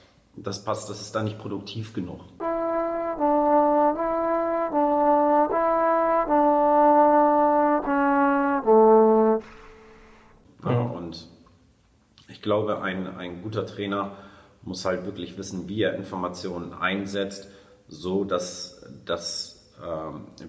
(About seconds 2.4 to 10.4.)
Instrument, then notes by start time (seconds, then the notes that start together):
trombone
2.40 E4
3.17 D4
3.94 E4
4.71 D4
5.51 E4
6.27 D4
7.85 C#4
8.62 A3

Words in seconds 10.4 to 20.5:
Ja. Und ich glaube, ein, ein guter Trainer muss halt wirklich wissen, wie er Informationen einsetzt, so dass das ähm,